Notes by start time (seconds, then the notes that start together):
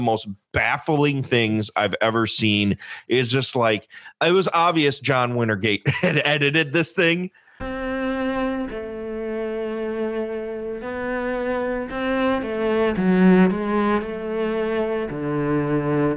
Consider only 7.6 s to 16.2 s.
7.60 C4
8.70 A3
10.81 B3
11.90 C4
12.42 A3
12.96 F#3
13.50 G#3
14.01 A3
15.10 D3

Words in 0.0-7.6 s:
most baffling things i've ever seen. Is just like it was obvious john wintergate had edited this thing